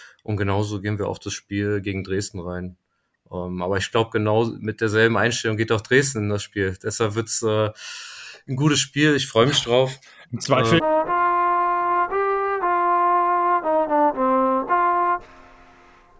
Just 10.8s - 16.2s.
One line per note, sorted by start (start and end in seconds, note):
10.80 11.06 D#4
11.06 12.09 F4
12.10 12.61 G4
12.61 13.63 F4
13.63 13.88 D#4
13.88 14.14 D4
14.14 14.65 C4
14.68 15.19 F4